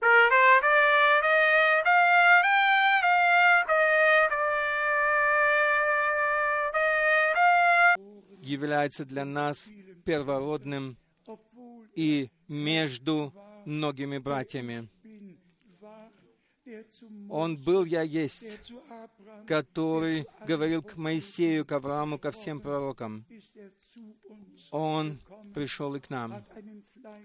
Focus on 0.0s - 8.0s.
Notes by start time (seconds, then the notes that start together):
0.01 A#4
0.30 C5
0.62 D5
1.22 D#5
1.85 F5
2.43 G5
3.02 F5
3.67 D#5
4.30 D5
6.73 D#5
7.35 F5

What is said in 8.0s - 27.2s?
является для нас первородным и между многими братьями. Он был «Я есть», который говорил к Моисею, к Аврааму, ко всем пророкам. Он пришел и к нам.